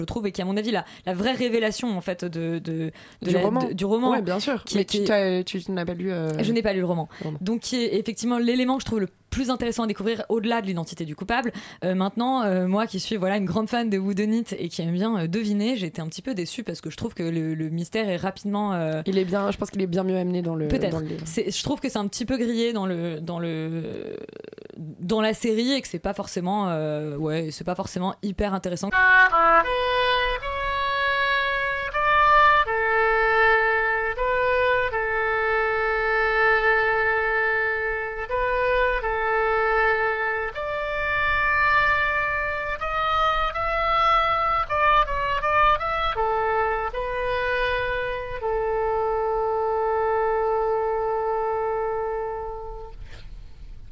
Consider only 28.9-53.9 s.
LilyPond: \new Staff \with { instrumentName = "oboe" } { \time 4/4 \tempo 4 = 80 fis'8 e'8 b'4 cis''2 | d''4 a'2 b'4 | a'1~ | a'8 b'4 a'2 d''8~ |
d''2~ d''8 dis''4 e''8~ | e''4 d''8 cis''8 d''8 e''8 a'4 | b'2 a'2~ | a'1 | }